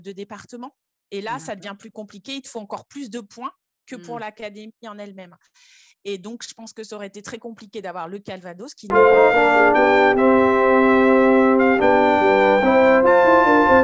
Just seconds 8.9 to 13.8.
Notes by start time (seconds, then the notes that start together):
8.90 A3 F4 C5 F5
9.14 D#4
9.32 A#3 D4 A#4
9.54 G#4
9.74 B3 G4 G5
10.14 C4 E5
11.59 F5
11.78 B3 D4 G5
12.19 G3 B4
12.62 C4 E4 C5
13.03 F4 A5
13.24 E4
13.44 D4 A#4
13.66 C4 C5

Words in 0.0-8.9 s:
de département. Et là, ça devient plus compliqué. Il te faut encore plus de points que pour mmh. l'Académie en elle-même. Et donc, je pense que ça aurait été très compliqué d'avoir le Calvados qui